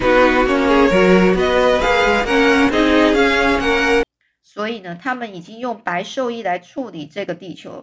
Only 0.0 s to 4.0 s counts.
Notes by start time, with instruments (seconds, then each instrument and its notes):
0.00 cello B3, viola D#4, violin F#4 B4
0.45 cello A#3, viola C#4, violin C#5
0.68 violin G#4
0.89 cello F#3, viola F#4, violin A#4
1.33 cello B3, violin B4 D#5
1.81 cello A#3, viola G#4, violin F5
2.04 cello G#3
2.24 cello A#3, viola C#4, violin A#4 F#5
2.69 cello C4, viola D#4, violin G#4 D#5
3.13 cello C#4, viola C#4, violin F5
3.59 cello A#3, violin A#4 F#5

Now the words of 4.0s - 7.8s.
所以呢，他们已经用白兽衣来处理这个地球。